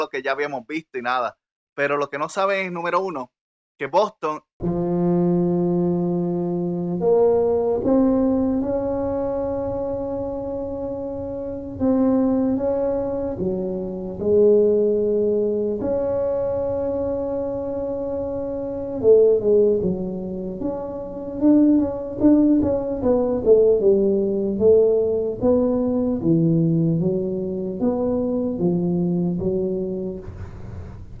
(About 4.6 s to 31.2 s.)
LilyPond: \new Staff \with { instrumentName = "tuba" } { \time 4/4 \tempo 4 = 75 f2. ais4 | c'4 cis'2.~ | cis'4 c'4 cis'4 fis4 | gis2 cis'2~ |
cis'2 a8 gis8 fis4 | cis'4 d'8 cis'8 d'8 cis'8 b8 a8 | g4 a4 b4 e4 | fis4 b4 f4 fis4 | }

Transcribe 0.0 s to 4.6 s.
lo que ya habíamos visto y nada. Pero lo que no saben es, número uno, que Boston